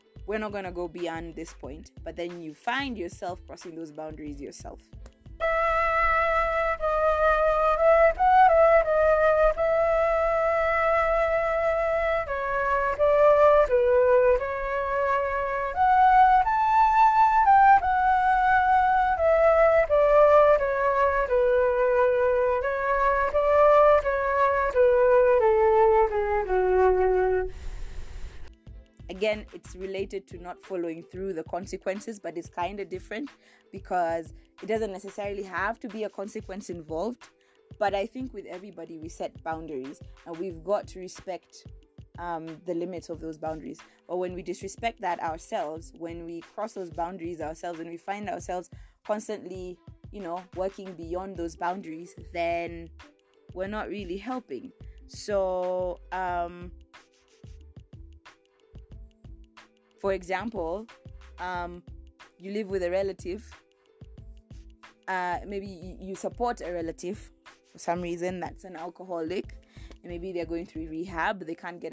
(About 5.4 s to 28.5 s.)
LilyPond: \new Staff \with { instrumentName = "flute" } { \time 4/4 \tempo 4 = 87 e''2 dis''4. e''8 | fis''8 e''8 dis''4 e''2~ | e''2 cis''4 d''4 | b'4 cis''2 fis''4 |
a''4. g''8 fis''2 | e''4 d''4 cis''4 b'4~ | b'4 cis''4 d''4 cis''4 | b'4 a'4 gis'8 fis'4. | }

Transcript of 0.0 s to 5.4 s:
we're not going to go beyond this point. But then you find yourself crossing those boundaries yourself.